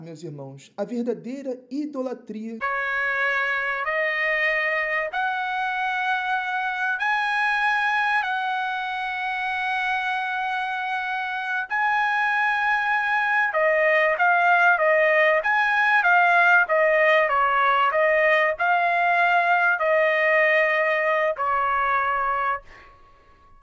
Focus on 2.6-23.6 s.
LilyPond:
\new Staff \with { instrumentName = "trumpet" } { \time 4/4 \tempo 4 = 96 cis''2 dis''2 | fis''2. gis''4~ | gis''4 fis''2.~ | fis''2~ fis''8 gis''4.~ |
gis''4. dis''4 f''4 dis''8~ | dis''8 gis''4 f''4 dis''4 cis''8~ | cis''8 dis''4 f''2 dis''8~ | dis''2 cis''2 | }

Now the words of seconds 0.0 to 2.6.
meus irmãos, a verdadeira idolatria